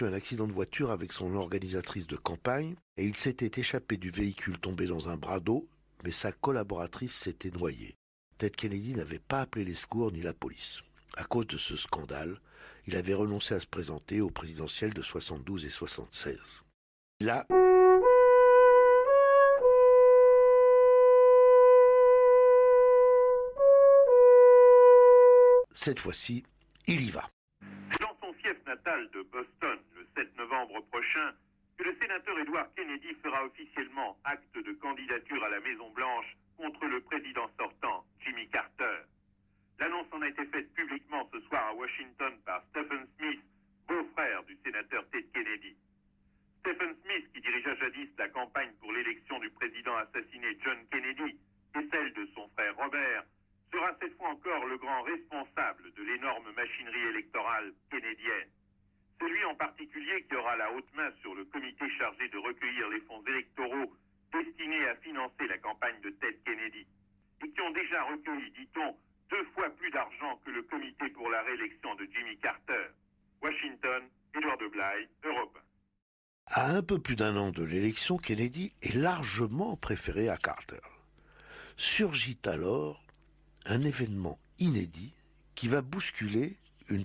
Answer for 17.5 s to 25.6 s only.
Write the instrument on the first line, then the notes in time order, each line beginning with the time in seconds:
horn
17.50 F#4
18.01 B4
19.05 C#5
19.61 B4
23.56 C#5
24.06 B4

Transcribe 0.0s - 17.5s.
un accident de voiture avec son organisatrice de campagne et il s'était échappé du véhicule tombé dans un bras d'eau, mais sa collaboratrice s'était noyée. Ted Kennedy n'avait pas appelé les secours ni la police. À cause de ce scandale, il avait renoncé à se présenter au présidentiel de 72 et 76. Là,